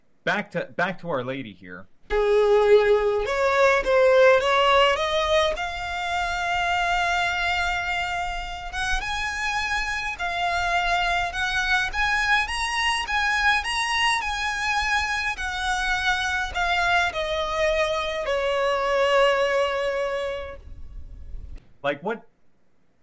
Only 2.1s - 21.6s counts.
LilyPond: \new Staff \with { instrumentName = "violin" } { \time 4/4 \tempo 4 = 104 gis'2 cis''4 c''4 | cis''4 dis''4 f''2~ | f''2.~ f''8 fis''8 | gis''2 f''2 |
fis''4 gis''4 ais''4 gis''4 | ais''4 gis''2 fis''4~ | fis''4 f''4 dis''2 | cis''1 | }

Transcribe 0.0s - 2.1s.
back to back to our lady here.